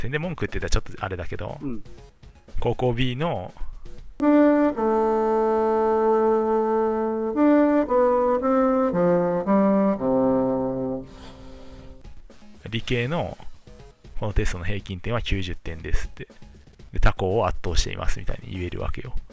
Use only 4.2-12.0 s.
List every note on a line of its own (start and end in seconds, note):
4.20 4.72 D4
4.75 7.34 A3
7.34 7.86 D4
7.87 8.40 B3
8.40 8.92 C4
8.92 9.44 F3
9.45 9.97 G3
9.97 11.02 C3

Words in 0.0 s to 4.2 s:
宣伝文句って言ったらちょっとあれだけど、うん。高校 B の